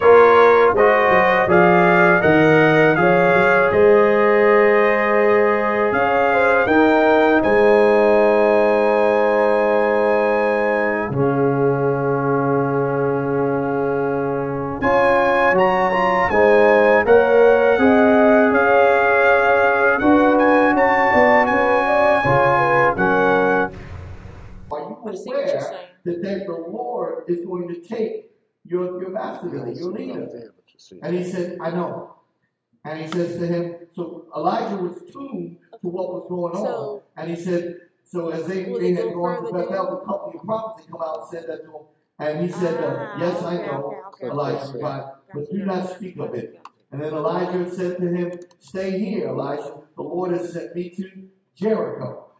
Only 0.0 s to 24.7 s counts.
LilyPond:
<<
  \new Staff \with { instrumentName = "trumpet" } { \time 4/4 \tempo 4 = 81 cis''4 dis''4 f''4 fis''4 | f''4 dis''2. | f''4 g''4 gis''2~ | gis''2. f''4~ |
f''1 | gis''4 ais''4 gis''4 fis''4~ | fis''4 f''2 fis''8 gis''8 | a''4 gis''2 fis''4 | }
  \new Staff \with { instrumentName = "horn" } { \time 4/4 ais'4 c''4 d''4 dis''4 | cis''4 c''2. | cis''8 c''8 ais'4 c''2~ | c''2. gis'4~ |
gis'1 | cis''2 c''4 cis''4 | dis''4 cis''2 b'4 | cis''8 d''8 b'8 d''8 cis''8 b'8 ais'4 | }
  \new Staff \with { instrumentName = "trombone" } { \time 4/4 f'4 fis'4 gis'4 ais'4 | gis'1~ | gis'4 dis'2.~ | dis'2. cis'4~ |
cis'1 | f'4 fis'8 f'8 dis'4 ais'4 | gis'2. fis'4~ | fis'2 f'4 cis'4 | }
  \new Staff \with { instrumentName = "tuba" } { \time 4/4 ais4 gis8 fis8 f4 dis4 | f8 fis8 gis2. | cis'4 dis'4 gis2~ | gis2. cis4~ |
cis1 | cis'4 fis4 gis4 ais4 | c'4 cis'2 d'4 | cis'8 b8 cis'4 cis4 fis4 | }
>>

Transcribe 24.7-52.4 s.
Are you I see what you're aware that, that the Lord is going to take your, your master today, your leader? Up there, but you see. And he said, I know. And he says to him, so Elijah was tuned to what was going on. And he said, so as they, Will they it had go gone to Bethel, down? the company of prophets had come out and said that to him. And he said, uh, Ah, yes, I know, okay, okay, Elijah okay. replied, but do not speak of it. And then Elijah said to him, stay here, Elijah. The Lord has sent me to Jericho.